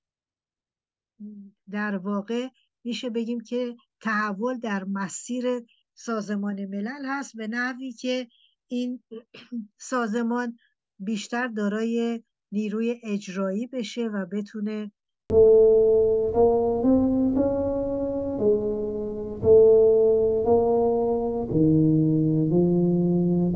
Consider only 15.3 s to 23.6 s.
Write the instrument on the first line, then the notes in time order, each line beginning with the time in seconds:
tuba
15.30 A3
16.33 A#3
16.83 C4
17.35 C#4
18.38 G#3
19.42 A3
20.44 A#3
21.51 D#3
22.50 F3